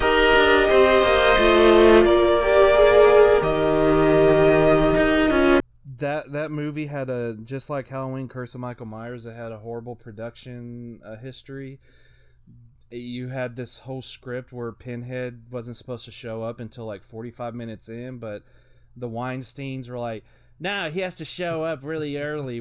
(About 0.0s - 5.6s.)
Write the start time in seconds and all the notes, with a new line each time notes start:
0.00 D#4 G4 A#4 D#5
0.35 D4
0.69 C4 C5
1.02 A#3
1.37 A3 F4
2.04 A#3 A#4 D5
2.42 G4
2.74 G#4
3.40 D#3 G4 D#5
4.96 D#4
5.30 C#4 F4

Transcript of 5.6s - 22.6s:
That that movie had a just like Halloween Curse of Michael Myers. It had a horrible production uh, history. You had this whole script where Pinhead wasn't supposed to show up until like forty five minutes in, but the Weinstein's were like, "No, he has to show up really early.